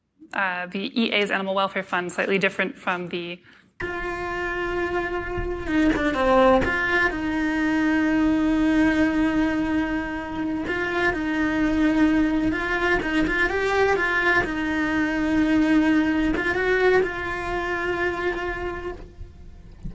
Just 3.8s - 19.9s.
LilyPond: \new Staff \with { instrumentName = "cello" } { \time 4/4 \tempo 4 = 127 f'1 | dis'8 d'8 c'4 f'4 dis'4~ | dis'1~ | dis'2~ dis'8 f'4 dis'8~ |
dis'2~ dis'8 f'4 dis'8 | f'8 g'4 f'4 dis'4.~ | dis'2~ dis'8 f'8 fis'4 | f'1 | }